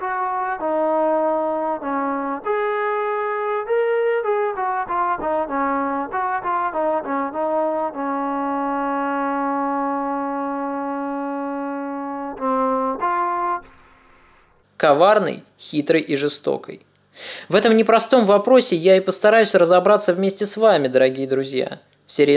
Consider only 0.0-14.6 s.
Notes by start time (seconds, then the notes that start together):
0.00 F#4
0.60 D#4
1.81 C#4
2.45 G#4
3.66 A#4
4.24 G#4
4.56 F#4
4.88 F4
5.20 D#4
5.48 C#4
6.12 F#4
6.43 F4
6.73 D#4
7.03 C#4
7.32 D#4
7.93 C#4
12.37 C4
13.00 F4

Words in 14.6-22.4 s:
Коварной, хитрой и жестокой. В этом непростом вопросе я и постараюсь разобраться вместе с вами, дорогие друзья, в серии